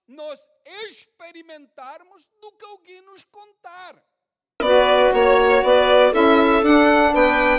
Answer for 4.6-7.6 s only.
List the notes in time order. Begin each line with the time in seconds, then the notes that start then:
4.60 B3 F#4 B4 D5
5.13 A#3 C#5
5.63 B3 B4 D5
6.11 C#4 E4 A4 E5
6.62 D4 F#5
7.13 B3 B4 G5